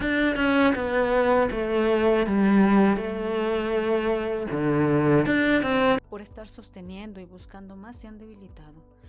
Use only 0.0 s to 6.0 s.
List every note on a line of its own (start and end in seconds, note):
0.00 0.36 D4
0.36 0.73 C#4
0.74 1.49 B3
1.51 2.26 A3
2.26 2.96 G3
2.96 4.46 A3
4.51 5.26 D3
5.26 5.62 D4
5.62 5.99 C4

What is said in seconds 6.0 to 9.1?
por estar sosteniendo y buscando más se han debilitado,